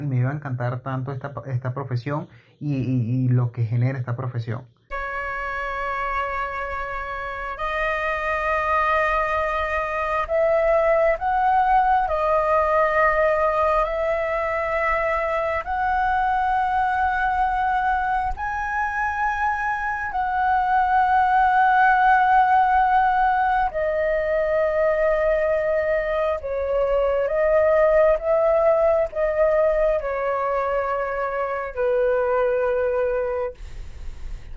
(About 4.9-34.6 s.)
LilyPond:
\new Staff \with { instrumentName = "flute" } { \time 4/4 \tempo 4 = 67 cis''2. dis''4~ | dis''2 e''4 fis''4 | dis''2 e''2 | fis''2. gis''4~ |
gis''4 fis''2.~ | fis''4 dis''2. | cis''4 dis''4 e''4 dis''4 | cis''2 b'2 | }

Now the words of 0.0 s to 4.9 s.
y me iba a encantar tanto esta, esta profesión y lo que genera esta profesión.